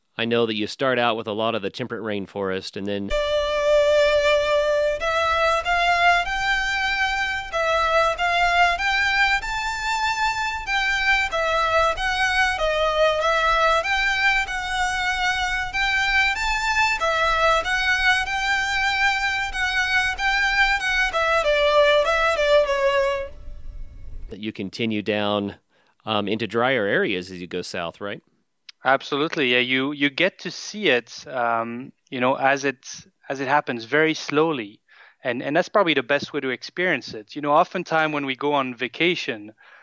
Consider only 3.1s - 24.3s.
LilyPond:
\new Staff \with { instrumentName = "violin" } { \time 4/4 \tempo 4 = 95 d''2. e''4 | f''4 g''2 e''4 | f''4 g''4 a''2 | g''4 e''4 fis''4 dis''4 |
e''4 g''4 fis''2 | g''4 a''4 e''4 fis''4 | g''2 fis''4 g''4 | fis''8 e''8 d''4 e''8 d''8 cis''4 | }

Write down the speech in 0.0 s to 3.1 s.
I know that you start out with a lot of the temperate rainforest, and then